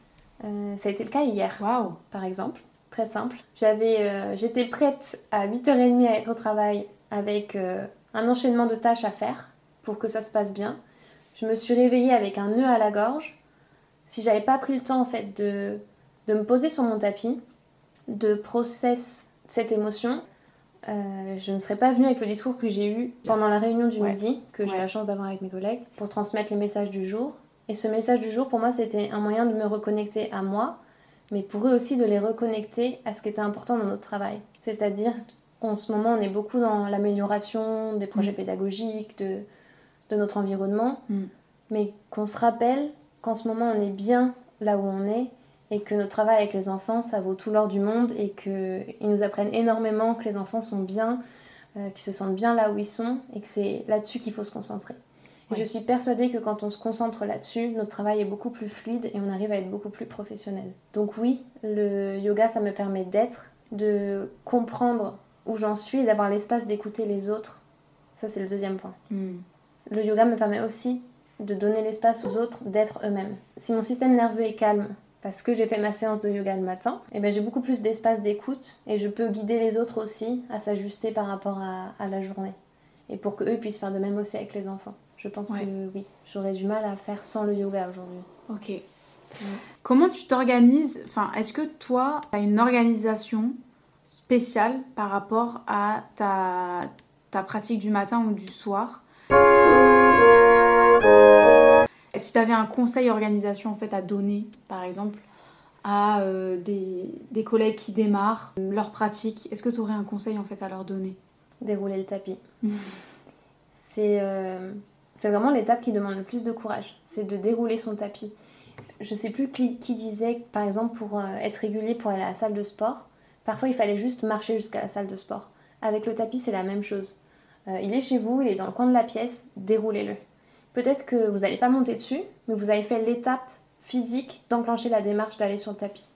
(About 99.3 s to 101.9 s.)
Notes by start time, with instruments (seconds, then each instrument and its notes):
99.30 tuba C#4, trombone F4, horn G#4, trumpet C#5
99.71 tuba C4
100.16 tuba A#3, horn A#4
101.00 tuba G#3, trombone D#4, horn C5, trumpet G#5
101.42 tuba A#3, horn C#5